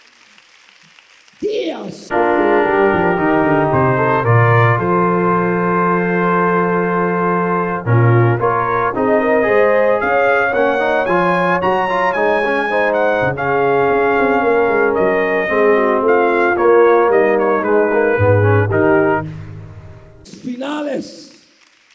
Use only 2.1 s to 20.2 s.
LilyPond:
<<
  \new Staff \with { instrumentName = "trumpet" } { \time 4/4 \tempo 4 = 112 ais'2. c''4 | d''4 c''2.~ | c''2~ c''8. ais'4 cis''16~ | cis''8. dis''2 f''4 fis''16~ |
fis''8. gis''4 ais''4 gis''4~ gis''16~ | gis''16 fis''8. f''2. | dis''2 f''4 cis''4 | dis''8 cis''8 b'2 ais'4 | }
  \new Staff \with { instrumentName = "horn" } { \time 4/4 f'4 g'2~ g'8 a'8 | ais'4 a'2.~ | a'2~ a'8. f'4 ais'16~ | ais'8. gis'8 ais'8 c''4 cis''4~ cis''16~ |
cis''2.~ cis''8. c''16~ | c''4 gis'2 ais'4~ | ais'4 gis'8 fis'8 f'2 | dis'2 gis'4 g'4 | }
  \new Staff \with { instrumentName = "trombone" } { \time 4/4 d'2 dis'2 | f'1~ | f'2~ f'8. cis'4 f'16~ | f'8. dis'4 gis'2 cis'16~ |
cis'16 dis'8 f'4 fis'8 f'8 dis'8 cis'8 dis'16~ | dis'4 cis'2.~ | cis'4 c'2 ais4~ | ais4 gis8 ais8 b8 cis'8 dis'4 | }
  \new Staff \with { instrumentName = "tuba" } { \time 4/4 ais8 gis8 g8 f8 dis8 d8 c4 | ais,4 f2.~ | f2~ f8. ais,4 ais16~ | ais8. c'4 gis4 cis'4 ais16~ |
ais8. f4 fis4 gis4~ gis16~ | gis8. cis4~ cis16 cis'8 c'8 ais8 gis8 | fis4 gis4 a4 ais4 | g4 gis4 gis,4 dis4 | }
>>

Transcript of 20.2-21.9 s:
finales.